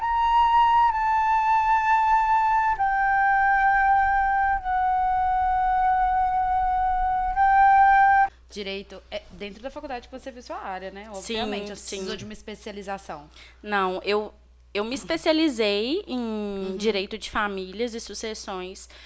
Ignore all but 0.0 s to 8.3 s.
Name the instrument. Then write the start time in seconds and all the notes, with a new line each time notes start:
flute
0.00 A#5
0.91 A5
2.77 G5
4.59 F#5
7.35 G5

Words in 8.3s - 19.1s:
direito é, dentro da faculdade que você viu sua área, né? Obviamente, você sim. precisou de uma especialização. Não, eu, eu me especializei em Uhum. direito de famílias e sucessões,